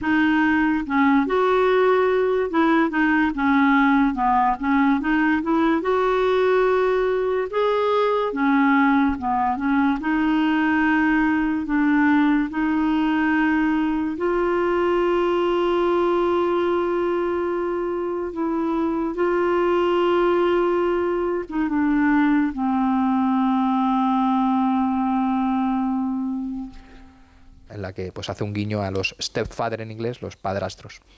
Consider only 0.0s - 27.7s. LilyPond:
\new Staff \with { instrumentName = "clarinet" } { \time 4/4 \tempo 4 = 72 dis'4 cis'8 fis'4. e'8 dis'8 | cis'4 b8 cis'8 dis'8 e'8 fis'4~ | fis'4 gis'4 cis'4 b8 cis'8 | dis'2 d'4 dis'4~ |
dis'4 f'2.~ | f'2 e'4 f'4~ | f'4.~ f'16 dis'16 d'4 c'4~ | c'1 | }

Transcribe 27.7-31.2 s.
en la que pues hace un guiño a los stepfather en inglés, los padrastros.